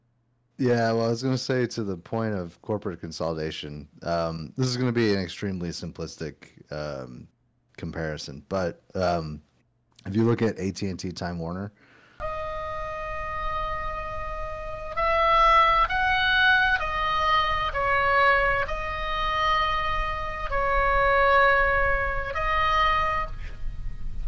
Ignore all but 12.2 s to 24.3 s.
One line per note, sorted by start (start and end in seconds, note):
12.20 14.96 D#5
14.96 15.88 E5
15.88 16.79 F#5
16.79 17.71 D#5
17.73 18.65 C#5
18.67 20.50 D#5
20.50 22.34 C#5
22.34 23.26 D#5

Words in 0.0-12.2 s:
Yeah, well, I was going to say to the point of corporate consolidation. Um, this is going to be an extremely simplistic um, comparison, but um, if you look at AT and T, Time Warner,